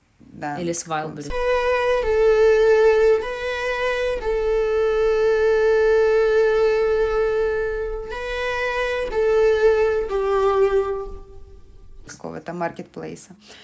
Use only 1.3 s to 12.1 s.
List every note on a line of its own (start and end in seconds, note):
1.30 2.03 B4
2.03 3.22 A4
3.22 4.19 B4
4.21 8.11 A4
8.11 9.08 B4
9.11 10.08 A4
10.09 11.06 G4